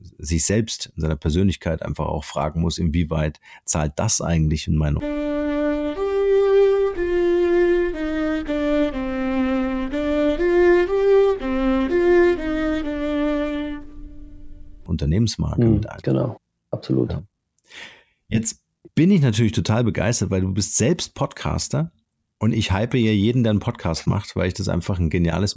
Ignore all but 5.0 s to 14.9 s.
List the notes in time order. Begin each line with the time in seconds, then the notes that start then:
5.00 D4
5.95 G4
6.95 F4
7.93 D#4
8.46 D4
8.92 C4
9.90 D4
10.38 F4
10.87 G4
11.40 C4
11.89 F4
12.36 D#4
12.83 D4